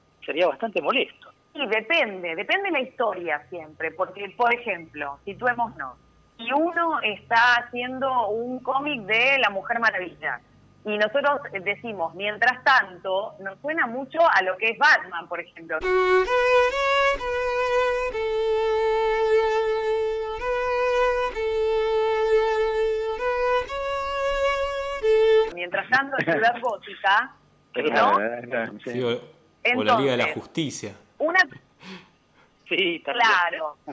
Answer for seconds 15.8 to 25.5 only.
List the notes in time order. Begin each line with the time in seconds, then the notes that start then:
15.82 F#4
16.25 B4
16.70 C#5
17.19 B4
18.12 A4
20.39 B4
21.34 A4
23.18 B4
23.68 C#5
25.01 A4